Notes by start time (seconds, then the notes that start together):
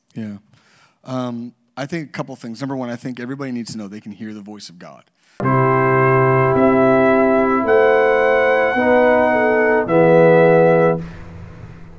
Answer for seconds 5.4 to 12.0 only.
5.40 C3 E4 G4 C5
6.54 C4 E5
7.63 A3 C5 F#5
8.74 B3 D#4 B4
9.31 A4
9.86 E3 B3 G#4 E5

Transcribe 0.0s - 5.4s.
Yeah. Um, I think a couple things. Number one, I think everybody needs to know they can hear the voice of God.